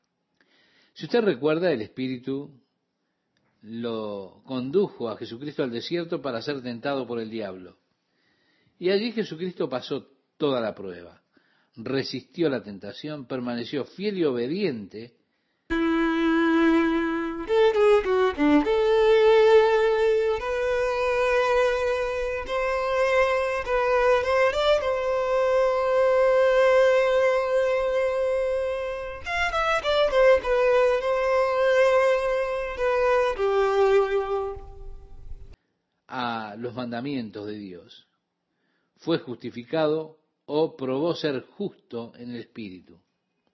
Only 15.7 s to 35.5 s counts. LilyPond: \new Staff \with { instrumentName = "violin" } { \time 4/4 \tempo 4 = 102 e'2. a'8 gis'8 | fis'8 d'8 a'2. | b'2.~ b'8 c''8~ | c''4. b'4 c''8 d''8 c''8~ |
c''1~ | c''2. f''8 e''8 | d''8 c''8 b'4 c''2~ | c''4 b'4 g'2 | }